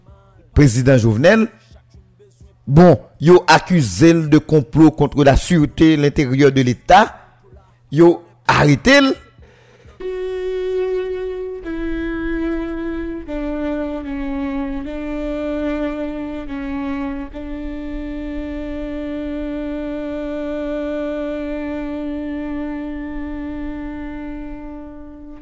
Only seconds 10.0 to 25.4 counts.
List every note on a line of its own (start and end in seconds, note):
10.00 11.62 F#4
11.64 13.26 E4
13.26 14.04 D4
14.04 14.85 C#4
14.85 16.47 D4
16.47 17.28 C#4
17.33 25.42 D4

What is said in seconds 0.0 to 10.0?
Président Jovenel. Bon yo accusé de complot contre la sûreté l'intérieur de l'état. Yo arrêté